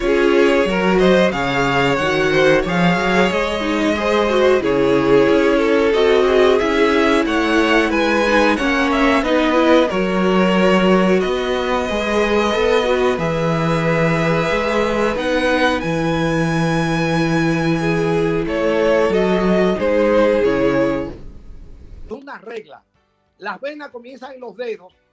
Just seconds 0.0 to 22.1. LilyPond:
<<
  \new Staff \with { instrumentName = "violin" } { \time 4/4 \tempo 4 = 91 cis''4. dis''8 f''4 fis''4 | f''4 dis''2 cis''4~ | cis''4 dis''4 e''4 fis''4 | gis''4 fis''8 e''8 dis''4 cis''4~ |
cis''4 dis''2. | e''2. fis''4 | gis''1 | cis''4 dis''4 c''4 cis''4 | }
  \new Staff \with { instrumentName = "violin" } { \time 4/4 gis'4 ais'8 c''8 cis''4. c''8 | cis''2 c''4 gis'4~ | gis'8 a'4 gis'4. cis''4 | b'4 cis''4 b'4 ais'4~ |
ais'4 b'2.~ | b'1~ | b'2. gis'4 | a'2 gis'2 | }
  \new Staff \with { instrumentName = "viola" } { \time 4/4 f'4 fis'4 gis'4 fis'4 | gis'4. dis'8 gis'8 fis'8 e'4~ | e'4 fis'4 e'2~ | e'8 dis'8 cis'4 dis'8 e'8 fis'4~ |
fis'2 gis'4 a'8 fis'8 | gis'2. dis'4 | e'1~ | e'4 fis'4 dis'4 e'4 | }
  \new Staff \with { instrumentName = "cello" } { \time 4/4 cis'4 fis4 cis4 dis4 | f8 fis8 gis2 cis4 | cis'4 c'4 cis'4 a4 | gis4 ais4 b4 fis4~ |
fis4 b4 gis4 b4 | e2 gis4 b4 | e1 | a4 fis4 gis4 cis4 | }
>>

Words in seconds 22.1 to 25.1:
Es una regla. Las venas comienzan en los dedos,